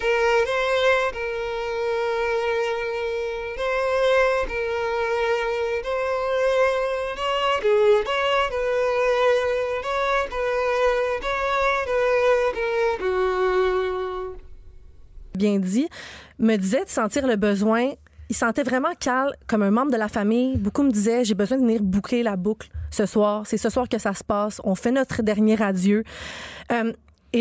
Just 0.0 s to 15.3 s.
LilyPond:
\new Staff \with { instrumentName = "violin" } { \time 4/4 \tempo 4 = 134 ais'4 c''4. ais'4.~ | ais'1 | c''2 ais'2~ | ais'4 c''2. |
cis''4 gis'4 cis''4 b'4~ | b'2 cis''4 b'4~ | b'4 cis''4. b'4. | ais'4 fis'2. | }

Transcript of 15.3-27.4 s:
bien dit, me disaient de sentir le besoin. Ils sentaient vraiment Carl comme un membre de la famille. Beaucoup me disaient, j'ai besoin de venir boucler la boucle ce soir. C'est ce soir que ça se passe. On fait notre dernier adieu. Et